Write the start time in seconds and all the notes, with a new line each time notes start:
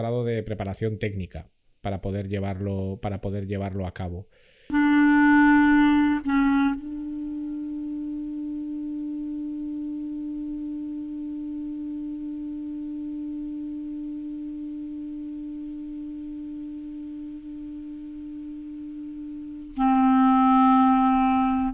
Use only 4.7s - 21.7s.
4.70 D4
6.25 C#4
6.74 D4
19.75 C4